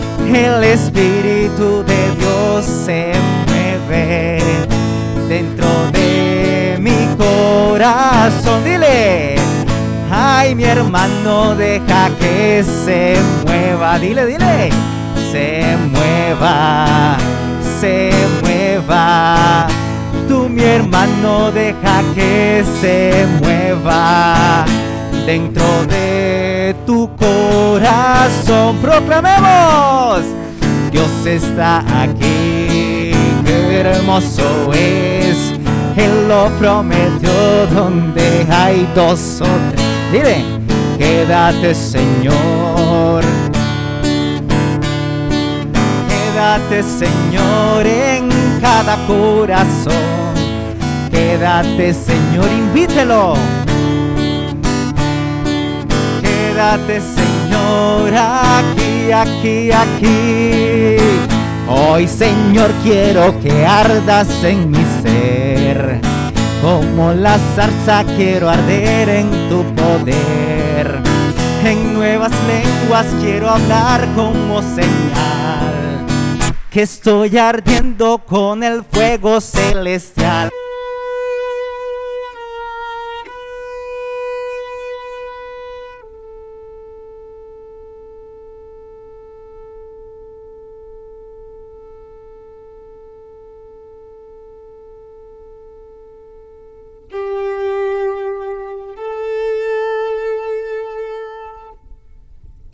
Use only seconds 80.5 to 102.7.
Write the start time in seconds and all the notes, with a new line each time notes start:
80.50 B4
82.33 A#4
83.27 B4
86.01 A4
97.11 G4
98.95 A4